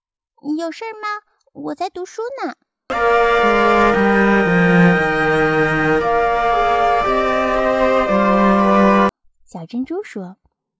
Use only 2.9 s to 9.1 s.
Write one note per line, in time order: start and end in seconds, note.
2.90 3.42 A#3
2.90 6.52 A#4
2.90 3.92 D5
2.90 3.93 F5
3.42 3.93 G#3
3.92 4.45 G3
3.92 5.99 D#5
3.92 6.00 G5
4.45 4.97 F3
4.97 6.01 D#3
6.00 7.04 A#3
6.00 7.55 D5
6.00 7.04 F5
6.52 7.03 G#4
7.03 8.08 C4
7.03 8.06 G4
7.03 8.07 D#5
7.56 8.60 C5
8.07 9.09 G3
8.07 9.09 F4
8.07 9.09 D5
8.60 9.09 B4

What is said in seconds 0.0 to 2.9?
有事吗？我在读书呢。